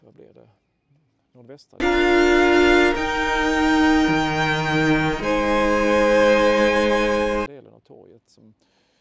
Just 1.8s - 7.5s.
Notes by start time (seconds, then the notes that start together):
1.80 D4 F4 A#4 F5
2.95 D#4 G5
4.08 D#3
5.19 G#3 C5 G#5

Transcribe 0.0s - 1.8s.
vad blev det? nordvästra